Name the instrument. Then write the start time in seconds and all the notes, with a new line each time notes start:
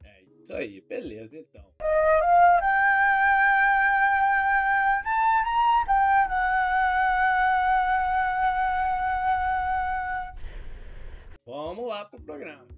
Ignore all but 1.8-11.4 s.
flute
1.80 D#5
2.20 F5
2.60 G5
5.04 A5
5.43 A#5
5.87 G5
6.28 F#5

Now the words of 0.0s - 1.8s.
É isso aí, beleza então.